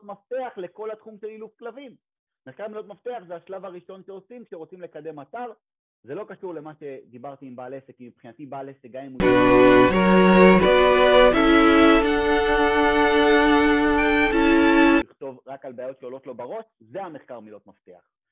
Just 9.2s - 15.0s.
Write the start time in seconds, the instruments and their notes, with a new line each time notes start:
9.20 cello B2, viola D4, violin F#4 B4
9.88 cello F#3, viola F#4, violin A#4 C#5
10.59 cello B3, violin B4 D5
11.32 cello C#4, viola E4, violin A4 E5
12.00 cello D4, viola D4, violin F#5
13.97 violin G5
14.31 cello C#4, viola E4, violin A5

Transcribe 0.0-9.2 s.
מפתח לכל התחום של אילוף כלבים. מחקר מילות מפתח זה השלב הראשון שעושים כשרוצים לקדם אתר, זה לא קשור למה שדיברתי עם בעל עסק, כי מבחינתי בעל עסק גם אם הוא